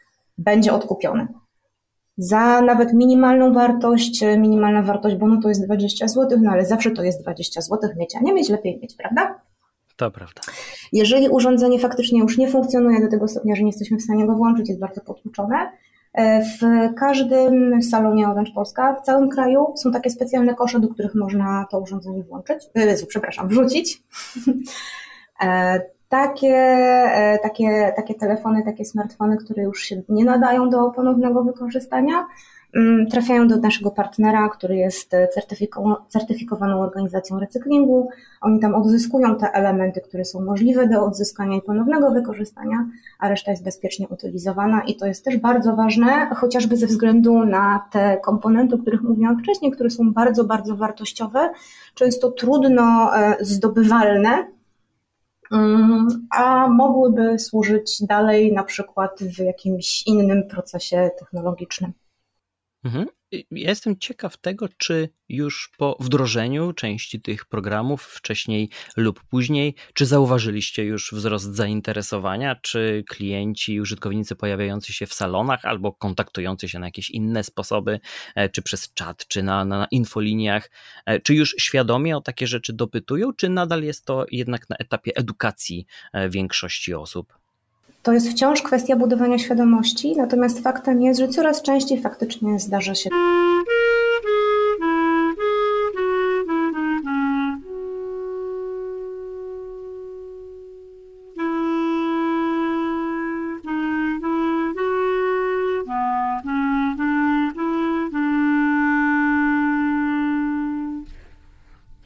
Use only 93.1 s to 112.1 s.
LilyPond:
\new Staff \with { instrumentName = "clarinet" } { \time 4/4 \tempo 4 = 107 f'4 ais'4 gis'4 e'4 | gis'4 fis'4 e'8 dis'8 cis'4 | fis'1~ | fis'2~ fis'8. e'4~ e'16~ |
e'2~ e'8. dis'4 e'16~ | e'8. fis'2 b4 cis'16~ | cis'8. d'4 e'4 d'4~ d'16~ | d'1 | }